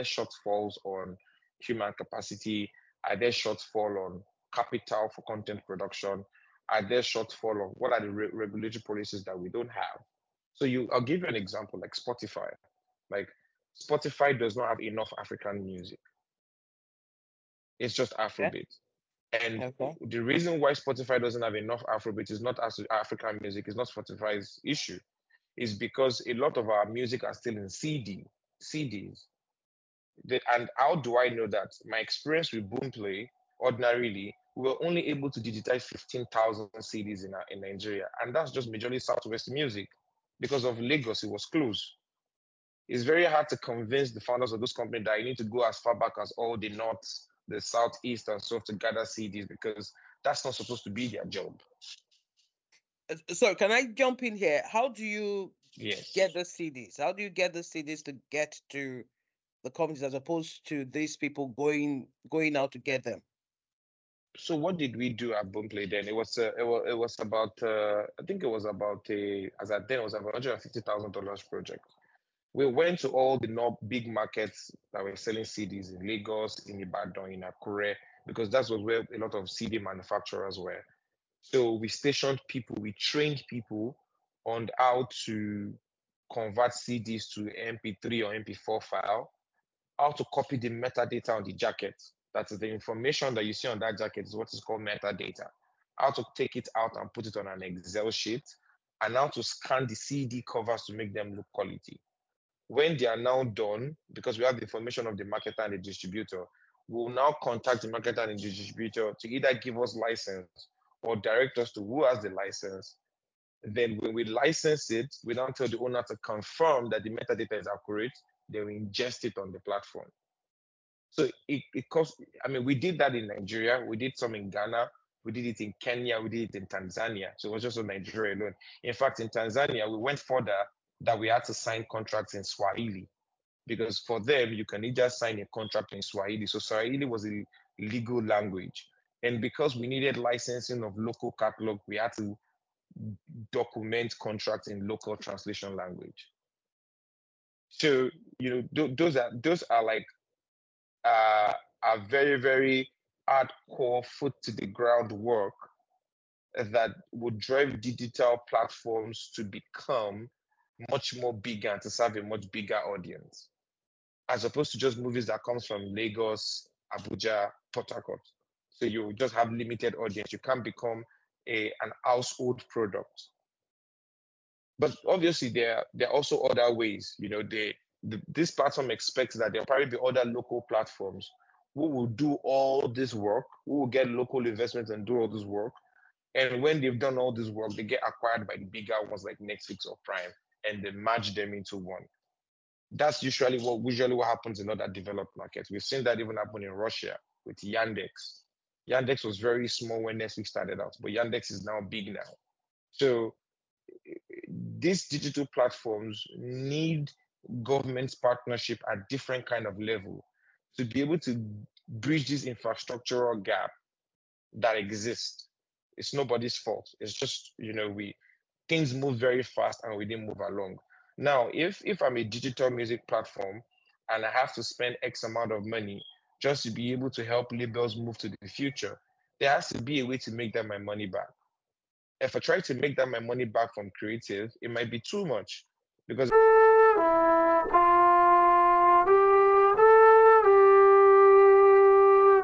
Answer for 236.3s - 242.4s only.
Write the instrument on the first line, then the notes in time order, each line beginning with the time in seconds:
trombone
236.30 A4
236.96 E4
237.72 F4
239.06 G4
239.77 A4
240.43 G4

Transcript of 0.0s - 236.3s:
shortfalls on human capacity are there shortfall on capital for content production are there shortfall of what are the re- regulatory policies that we don't have so you, I'll give you an example, like Spotify. Like Spotify does not have enough African music. It's just Afrobeat. Okay. And okay. the reason why Spotify doesn't have enough Afrobeat is not as African music, is not Spotify's issue. Is because a lot of our music are still in CD, CDs. and how do I know that? My experience with Boomplay, ordinarily, we were only able to digitize 15,000 CDs in, in Nigeria. And that's just majorly Southwest music because of Lagos, it was closed. it's very hard to convince the founders of those companies that you need to go as far back as all the north, the southeast, and so to gather CDs because that's not supposed to be their job. So can I jump in here? How do you yes. get the CDs? How do you get the CDs to get to the companies as opposed to these people going going out to get them? So what did we do at Boomplay then? It was uh, it was it was about uh, I think it was about a as at then it was about hundred and fifty thousand dollars project. We went to all the not big markets that were selling CDs in Lagos, in Ibadan, in Akure, because that was where a lot of CD manufacturers were. So we stationed people, we trained people on how to convert CDs to MP3 or MP4 file, how to copy the metadata on the jacket. That is the information that you see on that jacket is what is called metadata. How to take it out and put it on an Excel sheet, and how to scan the CD covers to make them look quality. When they are now done, because we have the information of the marketer and the distributor, we'll now contact the marketer and the distributor to either give us license or direct us to who has the license. Then when we license it, we now tell the owner to confirm that the metadata is accurate, then we ingest it on the platform. So it, it costs, I mean, we did that in Nigeria, we did some in Ghana, we did it in Kenya, we did it in Tanzania. So it was just on Nigeria alone. In fact, in Tanzania, we went further that we had to sign contracts in Swahili because for them, you can either sign a contract in Swahili. So Swahili was a legal language. And because we needed licensing of local catalog, we had to document contracts in local translation language. So you know th- those are those are like uh, are very very hardcore foot to the ground work that would drive digital platforms to become much more bigger and to serve a much bigger audience, as opposed to just movies that comes from Lagos, Abuja, Port Harcourt. So you just have limited audience. You can't become a an household product. But obviously, there there are also other ways. You know, they the, this platform expects that there'll probably be other local platforms who will do all this work, who will get local investments and do all this work. And when they've done all this work, they get acquired by the bigger ones like Netflix or Prime, and they merge them into one. That's usually what usually what happens in other developed markets. We've seen that even happen in Russia with Yandex. Yandex was very small when Netflix started out, but Yandex is now big now. So these digital platforms need government's partnership at different kind of level to be able to bridge this infrastructural gap that exists. It's nobody's fault. It's just, you know, we things move very fast and we didn't move along. Now, if if I'm a digital music platform and I have to spend X amount of money just to be able to help labels move to the future, there has to be a way to make that my money back. If I try to make that my money back from creative, it might be too much. Because